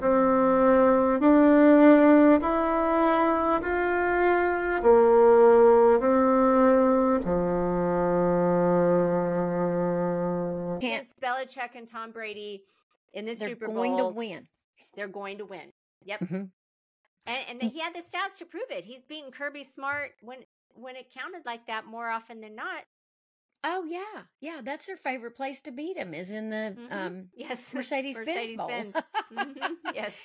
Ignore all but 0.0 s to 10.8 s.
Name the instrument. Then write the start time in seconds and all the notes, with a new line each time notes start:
bassoon
0.00 C4
1.20 D4
2.41 E4
3.61 F4
4.82 A#3
5.99 C4
7.24 F3